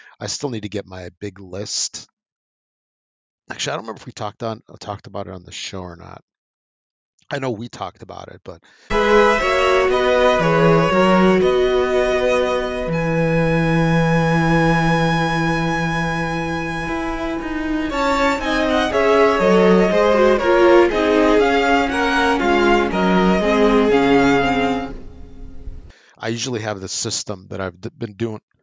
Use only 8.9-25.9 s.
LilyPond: <<
  \new Staff \with { instrumentName = "violin" } { \time 4/4 \tempo 4 = 120 e''2 dis''4 cis''4~ | cis''4 dis''2. | gis''1~ | gis''1~ |
gis''2 a''4 gis''8 fis''8 | e''4 dis''2 cis''4 | dis''4 f''4 fis''4 f''4 | dis''2 f''2 | }
  \new Staff \with { instrumentName = "violin" } { \time 4/4 b'4 cis''4 b'2 | ais'4 b'2.~ | b'1~ | b'1~ |
b'2 cis''4 dis''4 | cis''2 c''4 ais'4 | gis'2 ais'4 f'4 | ais'4 gis'2. | }
  \new Staff \with { instrumentName = "viola" } { \time 4/4 gis'4 fis'2 gis'4 | fis'1 | e'1~ | e'1~ |
e'2. dis'4 | gis'4 a'4 gis'8 fis'8 f'4 | dis'4 cis'2.~ | cis'4 c'4 cis'4 c'4 | }
  \new Staff \with { instrumentName = "cello" } { \time 4/4 gis4 ais4 b4 e4 | fis4 b2. | e1~ | e1 |
e'4 dis'4 cis'4 c'4 | cis'4 fis4 gis4 ais4 | c'4 cis'4 ais4 gis4 | fis4 gis4 cis2 | }
>>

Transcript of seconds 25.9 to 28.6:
I usually have the system that I've been doing